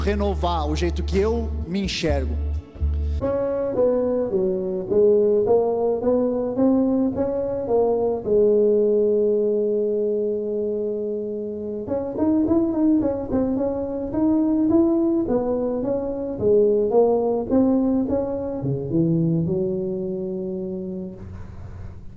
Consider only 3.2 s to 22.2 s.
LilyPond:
\new Staff \with { instrumentName = "tuba" } { \time 4/4 \tempo 4 = 107 cis'4 b4 fis4 gis4 | ais4 b4 c'4 cis'4 | ais4 gis2.~ | gis2.~ gis8 cis'8 |
dis'8 e'8 dis'8 cis'8 c'8 cis'4 dis'8~ | dis'8 e'4 b4 cis'4 gis8~ | gis8 ais4 c'4 cis'4 cis8 | e4 fis2. | }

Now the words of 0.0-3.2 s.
renovar o jeito que eu me enxergo.